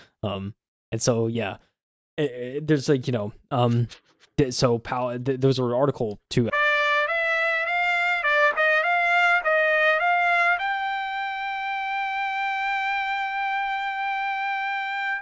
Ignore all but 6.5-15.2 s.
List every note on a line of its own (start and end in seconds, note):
6.51 7.07 D5
7.07 7.65 E5
7.66 8.23 F5
8.23 8.52 D5
8.56 8.83 D#5
8.83 9.41 F5
9.43 9.99 D#5
9.99 10.58 F5
10.59 15.22 G5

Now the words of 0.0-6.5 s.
Um and so yeah it- it- there's like you know um so Palworld, th- there was an article too.